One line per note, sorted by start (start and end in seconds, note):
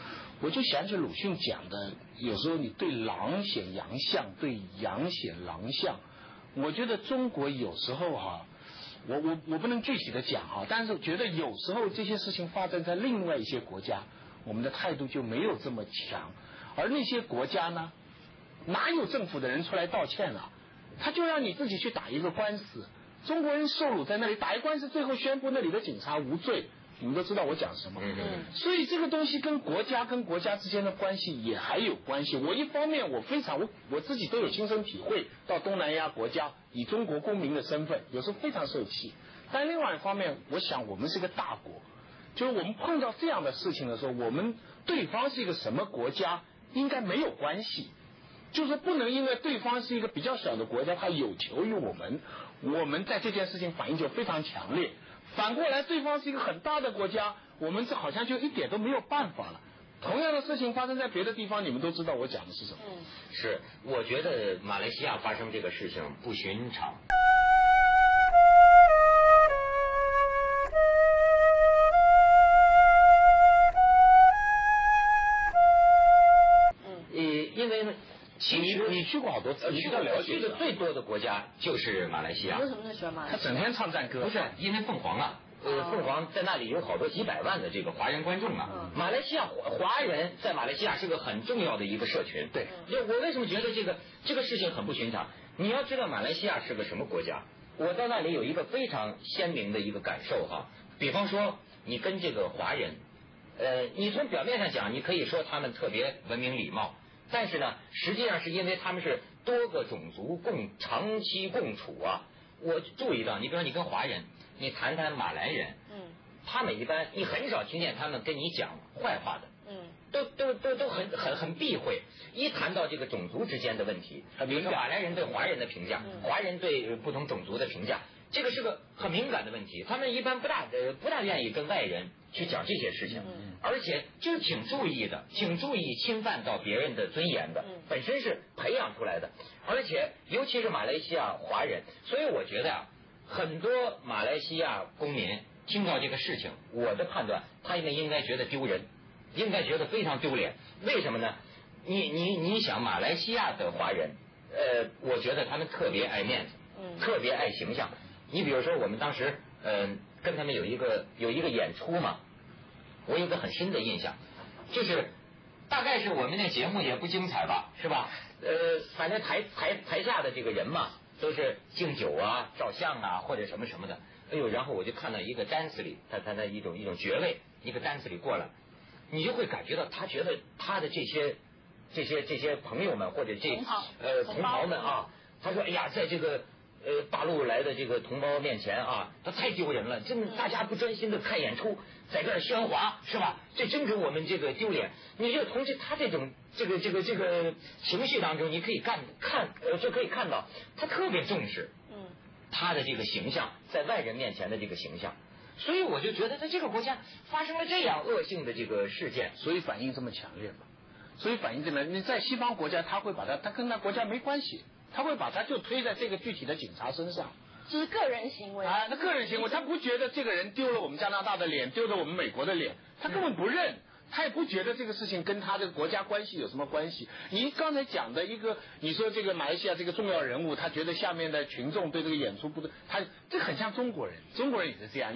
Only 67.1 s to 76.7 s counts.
67.10 68.30 F#5
68.31 68.88 F5
68.88 69.48 D#5
69.48 70.68 C#5
70.71 71.91 D#5
71.91 73.71 F5
73.73 74.30 F#5
74.30 75.50 G#5
75.53 76.71 F5